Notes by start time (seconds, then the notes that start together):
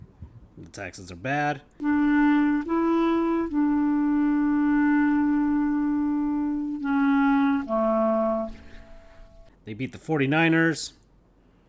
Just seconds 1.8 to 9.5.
1.80 D4
2.65 E4
3.48 D4
6.80 C#4
7.65 A3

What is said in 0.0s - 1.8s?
The Texans are bad.